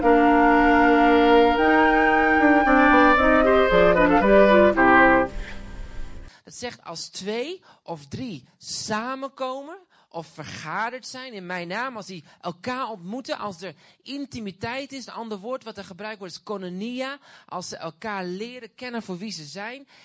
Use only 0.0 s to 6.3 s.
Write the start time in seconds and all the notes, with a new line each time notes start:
0.00 A#3 D4 A#4 F5
1.57 D#4 G5
2.39 D4
2.63 C4 D4 D5
2.89 B3
3.15 C4 D#4 D#5
3.43 G4 C5
3.68 F3 G#4 D5
3.94 D4 B4 D#5
4.09 A4 F5
4.20 G3 G4 B4 D5
4.49 F4
4.72 C3 E4 G4 C5